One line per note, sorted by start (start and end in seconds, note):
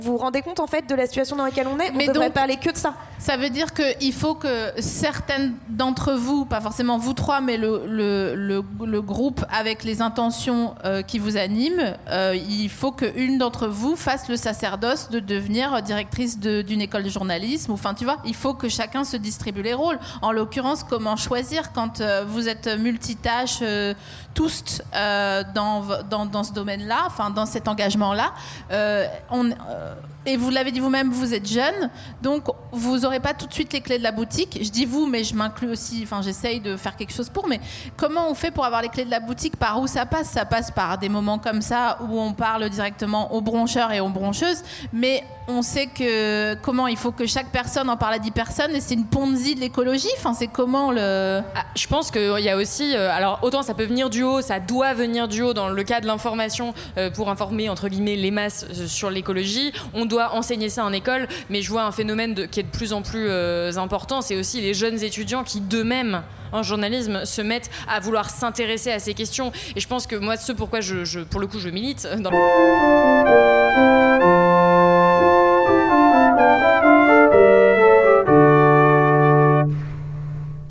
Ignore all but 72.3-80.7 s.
72.30 72.54 F4
72.30 73.73 F4
72.30 72.78 C5
72.30 73.25 A5
72.54 72.78 E4
72.78 73.02 D4
72.78 73.73 D5
73.02 73.25 C4
73.25 73.75 A#3
73.25 74.19 G5
73.73 74.21 C4
73.73 74.19 E4
73.73 75.88 C5
74.19 75.17 F3
74.19 75.62 F4
74.19 76.34 A5
75.19 75.67 F4
75.65 75.89 E4
75.65 75.88 G4
75.88 76.11 D4
75.88 76.11 F4
75.88 76.60 F5
76.11 76.35 C4
76.11 76.34 E4
76.34 76.57 B3
76.34 76.58 D4
76.34 76.81 G5
76.57 76.81 C#4
76.57 76.84 E4
76.57 77.05 E5
76.81 77.29 D4
76.81 77.08 F4
76.81 77.29 F5
77.05 77.31 A4
77.05 77.77 D5
77.30 77.75 G3
77.30 77.79 A#4
77.30 78.25 E5
77.75 78.23 A3
77.75 78.03 A4
77.75 78.24 C#5
78.03 78.26 G4
78.24 79.70 D3
78.24 79.68 F#4
78.24 79.67 A4
78.24 79.68 D5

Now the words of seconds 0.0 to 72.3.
Vous vous rendez compte en fait de la situation dans laquelle on est? Mais on devrait donc- parler que de ça. Ça veut dire qu'il faut que certaines d'entre vous, pas forcément vous trois, mais le, groupe avec les intentions euh, qui vous animent, euh, il faut qu'une d'entre vous fasse le sacerdoce de devenir directrice d'une école de journalisme. ou Enfin, tu vois, il faut que chacun se distribue les rôles. En l'occurrence, comment choisir quand euh, vous êtes multitâche tous dans, dans, dans ce domaine-là, enfin dans cet engagement-là. Et vous l'avez dit vous-même, vous êtes jeune, donc vous n'aurez pas tout de suite les clés de la boutique. Je dis vous, mais je m'inclus aussi, enfin j'essaye de faire quelque chose pour, mais comment on fait pour avoir les clés de la boutique? Par où ça passe? Ça passe par des moments comme ça où on parle directement aux broncheurs et aux broncheuses, mais on sait que comment il faut que chaque personne en parle à 10 personnes et c'est une ponzi de l'écologie. Enfin, c'est comment le. Ah, je pense qu'il y a aussi, euh, alors autant ça peut venir du haut, ça doit venir du haut dans le cas de l'information euh, pour informer entre guillemets les masses euh, sur l'écologie. Doit enseigner ça en école, mais je vois un phénomène qui est de plus en plus euh, important, c'est aussi les jeunes étudiants qui d'eux-mêmes en journalisme se mettent à vouloir s'intéresser à ces questions. Et je pense que moi, ce pourquoi je, je- pour le coup, je milite dans